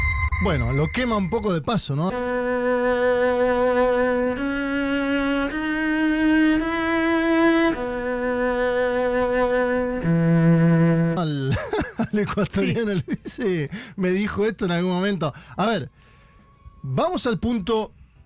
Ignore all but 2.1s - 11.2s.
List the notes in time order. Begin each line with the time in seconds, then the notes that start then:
2.10 B3
4.36 C#4
5.51 D#4
6.60 E4
7.73 B3
10.03 E3